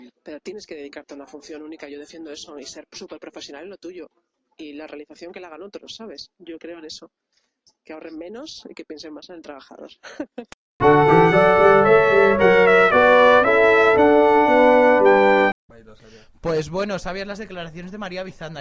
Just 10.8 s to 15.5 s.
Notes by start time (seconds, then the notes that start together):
10.80 D3 F#4 A4 F#5
11.07 E3 G4
11.31 F#3 A4 D5
11.58 G3
11.83 A3 C#5 E5
12.10 G3
12.38 F#3 A#4 F#5
12.66 E5
12.91 B3 F#4 B4 D5
13.41 C#4 E4 A4 E5
13.95 D4 F#5
14.47 B3 B4
14.99 G3 G5